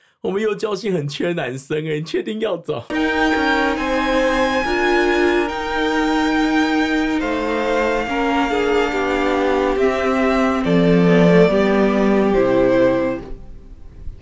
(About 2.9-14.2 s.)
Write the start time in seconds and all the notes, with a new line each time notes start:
2.90 D#4 A#4 G5
3.35 C#4
3.76 C4 C5 G#5
4.64 D4 F4 A#4
5.47 D#4 G5
7.19 A3 C5 F5
8.07 A#3 C#4 A#4
8.49 D4 G#4
8.91 B3 G4
9.76 C4 E5
10.64 F3 A4 D5
11.07 B3
11.27 A3
11.48 G3 B3 G4
12.33 C3 E4 C5